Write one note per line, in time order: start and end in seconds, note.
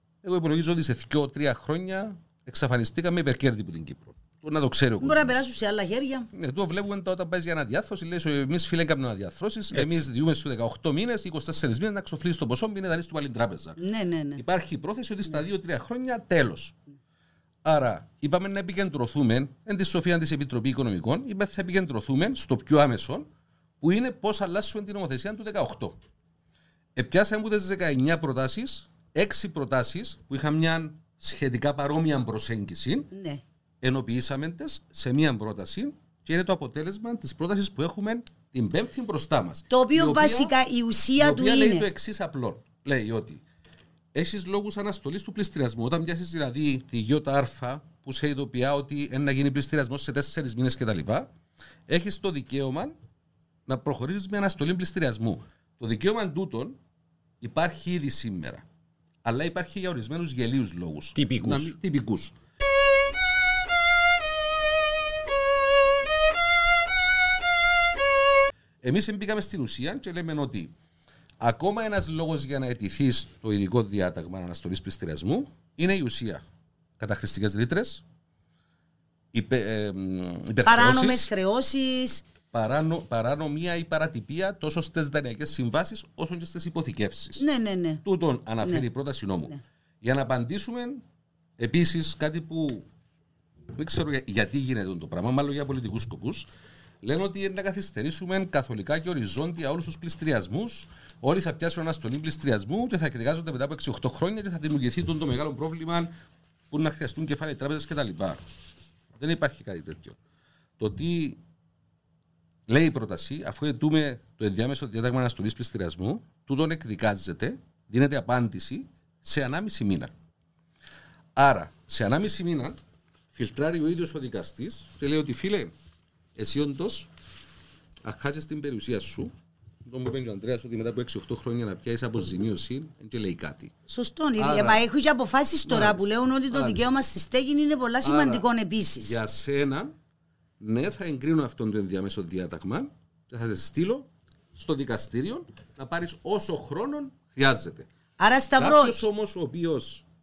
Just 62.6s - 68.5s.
62.60 63.12 C#5
63.13 63.67 F#5
63.68 64.19 F5
64.19 65.27 D#5
65.27 66.06 C#5
66.06 66.33 D#5
66.34 66.87 F5
66.87 67.40 F#5
67.41 67.94 F5
67.97 68.50 C#5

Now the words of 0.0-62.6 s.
εγώ υπολογίζω ότι σε 2-3 χρόνια εξαφανιστήκαμε υπερκέρδη από την Κύπρο. Το να το ξέρει ο Μπορεί να κόσμος. περάσουν σε άλλα χέρια. Ναι, το βλέπουμε τώρα όταν πάει για αναδιάθρωση. Λέει εμείς φίλε έκαμε αναδιάθρωσει. Εμείς διούμε στου 18 μήνες, 24 μήνες να ξοφλήσει το ποσό, μην είναι δανείσει του άλλη τράπεζα. Ναι, ναι, ναι. Υπάρχει η πρόθεση ότι στα 2-3 χρόνια τέλος. Άρα, είπαμε να επικεντρωθούμε, εν της σοφία της Επιτροπή Οικονομικών, είπαμε θα επικεντρωθούμε στο πιο άμεσο, που είναι πώς αλλάσουμε την νομοθεσία του 18. Επιάσαμε από τις 19 προτάσεις, 6 προτάσεις που είχαν μια σχετικά παρόμοια προσέγγιση, ναι. Ενοποιήσαμε τις σε μία πρόταση και είναι το αποτέλεσμα της πρότασης που έχουμε την πέμπτη μπροστά μας. Το οποίο Η οποία- βασικά η ουσία η του οποία λέει είναι. το εξής απλό. Λέει ότι έχεις λόγους αναστολής του πληστηριασμού. Όταν πιάσεις δηλαδή τη γιώτα Α που σε ειδοποιεί ότι είναι να γίνει πληστηριασμός σε τέσσερις μήνες κτλ., έχεις το δικαίωμα να προχωρήσεις με αναστολή πληστηριασμού. Το δικαίωμα τούτον υπάρχει ήδη σήμερα. Αλλά υπάρχει για ορισμένους γελίους λόγους. Τυπικούς. Τυπικούς.